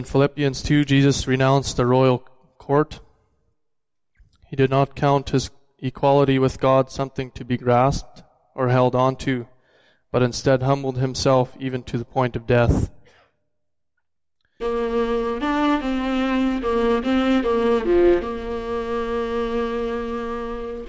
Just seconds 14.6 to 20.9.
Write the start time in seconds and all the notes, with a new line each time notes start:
14.60 A#3
15.41 D4
15.81 C4
16.62 A#3
17.03 C4
17.43 A#3
17.85 F3
18.21 A#3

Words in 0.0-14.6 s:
in Philippians 2, Jesus renounced the royal court. He did not count his equality with God something to be grasped or held on to but instead humbled himself even to the point of death.